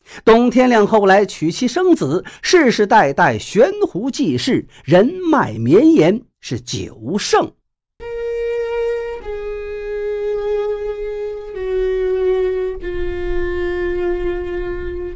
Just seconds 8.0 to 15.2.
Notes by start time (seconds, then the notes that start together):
8.00 A#4
9.22 G#4
11.55 F#4
12.82 F4